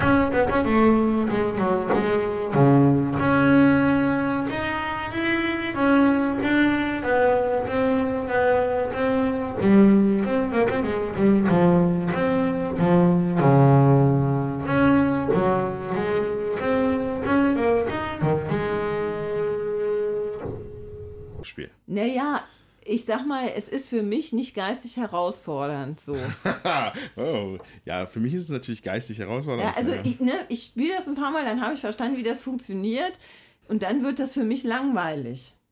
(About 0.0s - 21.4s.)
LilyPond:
\new Staff \with { instrumentName = "double bass" } { \time 4/4 \tempo 4 = 94 cis'8 b16 cis'16 a4 gis8 fis8 gis4 | cis4 cis'2 dis'4 | e'4 cis'4 d'4 b4 | c'4 b4 c'4 g4 |
c'8 ais16 c'16 gis8 g8 f4 c'4 | f4 cis2 cis'4 | fis4 gis4 c'4 cis'8 ais8 | dis'8 dis8 gis2. | }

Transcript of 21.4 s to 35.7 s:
Spiel. Naja, ich sag mal, es ist für mich nicht geistig herausfordernd, so. oh, ja, für mich ist es natürlich geistig herausfordernd. Ja, also ich, ne, ich spiele das ein paar Mal, dann habe ich verstanden, wie das funktioniert. Und dann wird das für mich langweilig.